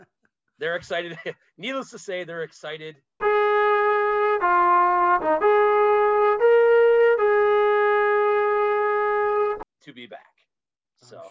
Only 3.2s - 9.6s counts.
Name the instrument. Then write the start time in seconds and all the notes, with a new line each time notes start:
trombone
3.21 G#4
4.40 F4
5.21 D#4
5.40 G#4
6.39 A#4
7.18 G#4